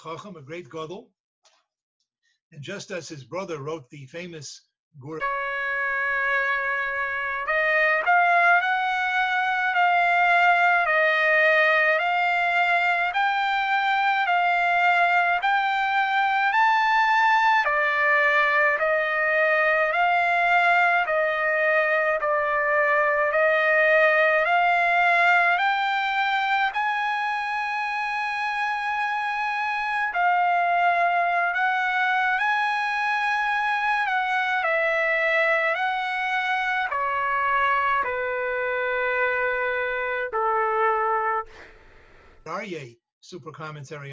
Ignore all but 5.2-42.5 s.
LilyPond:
\new Staff \with { instrumentName = "trumpet" } { \time 4/4 \tempo 4 = 53 cis''2 dis''8 f''8 fis''4 | f''4 dis''4 f''4 g''4 | f''4 g''4 a''4 d''4 | dis''4 f''4 dis''4 d''4 |
dis''4 f''4 g''4 gis''4~ | gis''2 f''4~ f''16 fis''8. | gis''4. fis''8 e''4 fis''4 | cis''4 b'2 a'4 | }